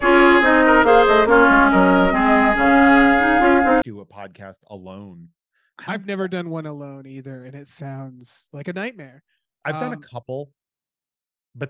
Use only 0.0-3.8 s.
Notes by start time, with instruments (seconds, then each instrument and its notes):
0.00 bassoon C#4, clarinet F4, oboe G#4, flute C#5
0.40 bassoon C4, clarinet D#4, flute D#5
0.65 oboe A#4
0.83 bassoon A#3, clarinet G#4, oboe C5, flute F5
1.06 bassoon A3, flute D#5
1.25 bassoon A#3, clarinet C#4, oboe F4, flute C#5
1.50 bassoon G#3
1.71 bassoon F#3, oboe A#4, flute D#5
2.10 bassoon G#3, clarinet C4, oboe G#4
2.54 bassoon C#3, clarinet C#4, flute F5
3.19 clarinet D#4
3.40 bassoon C#4, clarinet F4
3.64 bassoon C4, clarinet D#4